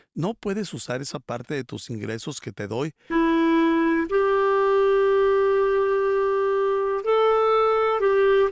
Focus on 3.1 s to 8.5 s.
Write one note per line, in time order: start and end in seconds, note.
3.10 4.07 E4
4.09 7.04 G4
7.04 8.00 A4
8.00 8.49 G4